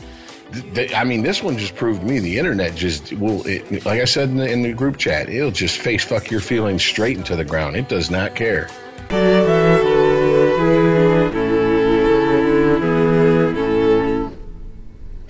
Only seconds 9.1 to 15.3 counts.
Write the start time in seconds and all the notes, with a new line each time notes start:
9.10 F#3 F#4 A4 D5
9.45 E3 E5
9.82 D3 B4
10.55 E3 E4 G#4
10.96 D4
11.30 A2 C#4 E4 A4
12.06 C#3
12.43 D3
12.79 E3 B3 G#4
13.53 A2 C#4 A4